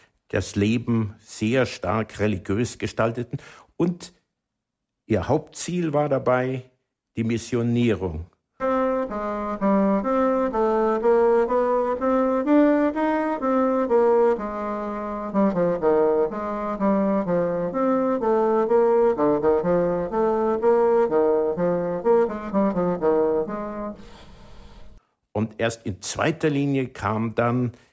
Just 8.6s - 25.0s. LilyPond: \new Staff \with { instrumentName = "bassoon" } { \time 4/4 \tempo 4 = 125 c'4 gis4 g4 c'4 | a4 ais4 b4 c'4 | d'4 dis'4 c'4 ais4 | gis2 g8 f8 dis4 |
gis4 g4 f4 c'4 | a4 ais4 d8 dis8 f4 | a4 ais4 dis4 f4 | ais8 gis8 g8 f8 dis4 gis4 | }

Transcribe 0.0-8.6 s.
das Leben sehr stark religiös gestalteten und ihr Hauptziel war dabei die Missionierung.